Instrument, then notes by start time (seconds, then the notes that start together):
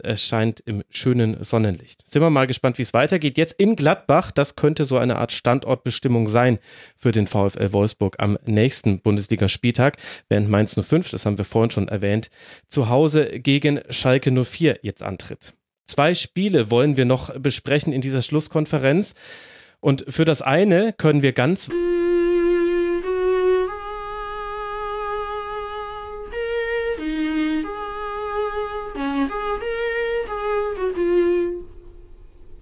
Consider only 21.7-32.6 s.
viola
21.70 F4
23.03 F#4
23.67 G#4
26.32 A#4
26.98 D#4
27.63 G#4
28.95 C#4
29.29 G#4
29.60 A#4
30.27 G#4
30.77 F#4
30.95 F4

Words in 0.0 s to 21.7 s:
erscheint im schönen Sonnenlicht. Sind wir mal gespannt, wie es weitergeht. Jetzt in Gladbach, das könnte so eine Art Standortbestimmung sein für den VfL Wolfsburg am nächsten Bundesligaspieltag, während Mainz 05, das haben wir vorhin schon erwähnt, zu Hause gegen Schalke 04 jetzt antritt. Zwei Spiele wollen wir noch besprechen in dieser Schlusskonferenz. Und für das eine können wir ganz